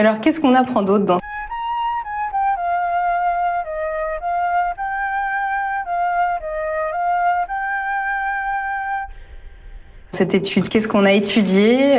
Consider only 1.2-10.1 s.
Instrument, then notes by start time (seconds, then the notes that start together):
flute
1.20 G#5
1.48 A#5
2.03 G#5
2.31 G5
2.56 F5
3.64 D#5
4.20 F5
4.77 G5
5.85 F5
6.40 D#5
6.91 F5
7.47 G5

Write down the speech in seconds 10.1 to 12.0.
cette étude? Qu'est-ce qu'on a étudié